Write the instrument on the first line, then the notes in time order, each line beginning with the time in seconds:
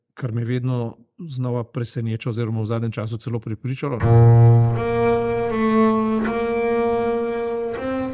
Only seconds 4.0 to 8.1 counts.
double bass
4.01 A#2
4.76 A#3
5.51 A3
6.26 A#3
7.77 C4